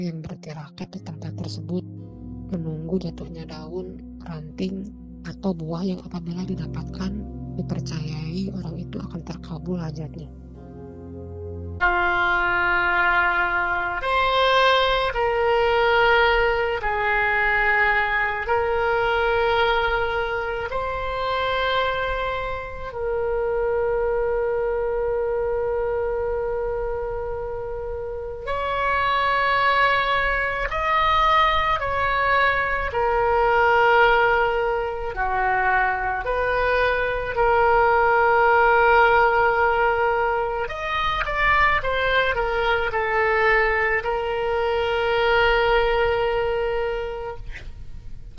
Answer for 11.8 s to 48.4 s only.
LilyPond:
\new Staff \with { instrumentName = "oboe" } { \time 4/4 \tempo 4 = 54 f'2 c''4 ais'4~ | ais'8 gis'4. ais'2 | c''2 ais'2~ | ais'2. cis''4~ |
cis''4 dis''4 cis''4 ais'4~ | ais'4 fis'4 b'4 ais'4~ | ais'2 dis''8 d''8 c''8 ais'8 | a'4 ais'2. | }